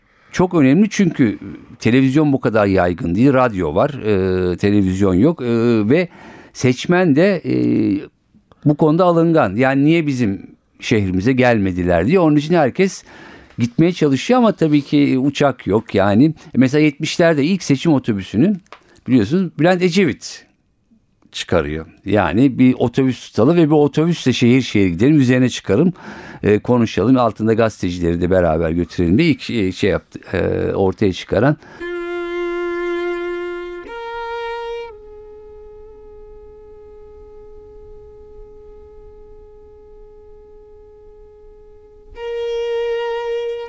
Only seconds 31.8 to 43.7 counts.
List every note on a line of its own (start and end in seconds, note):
31.80 33.85 F4
33.87 34.90 A#4
34.90 42.14 G#4
42.15 43.69 A#4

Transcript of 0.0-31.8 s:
çok önemli çünkü televizyon bu kadar yaygın değil. Radyo var, e, televizyon yok e, ve seçmen de e, bu konuda alıngan. Yani niye bizim şehrimize gelmediler diye. Onun için herkes gitmeye çalışıyor ama tabii ki uçak yok yani. Mesela 70'lerde ilk seçim otobüsünün biliyorsunuz Bülent Ecevit çıkarıyor. Yani bir otobüs tutalım ve bir otobüsle şehir şehir gidelim üzerine çıkarım e, konuşalım altında gazetecileri de beraber götürelim diye ilk şey, şey yaptı e, ortaya çıkaran